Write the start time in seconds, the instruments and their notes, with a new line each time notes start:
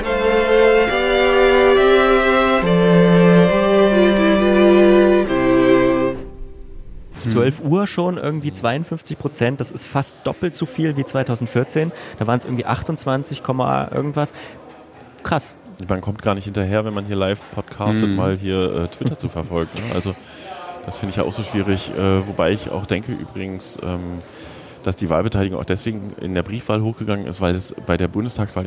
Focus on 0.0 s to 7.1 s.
0.00 cello A3, viola A4, violin C5 F5
0.88 cello B3, viola G4, violin D5
1.76 cello C4, violin E5
2.21 violin C5
2.62 cello F3, viola A4, violin D5
3.50 cello G3, viola G4
3.92 viola F4
4.17 viola E4
4.38 viola F4, violin B4
5.26 cello C3, viola E4, violin G4 C5